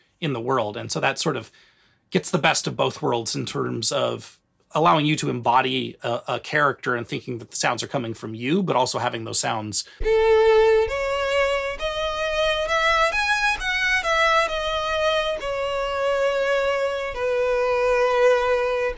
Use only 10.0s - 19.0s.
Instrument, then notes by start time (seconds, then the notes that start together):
violin
10.04 A4
10.88 C#5
11.79 D#5
12.67 E5
13.12 G#5
13.59 F#5
14.03 E5
14.48 D#5
15.40 C#5
17.14 B4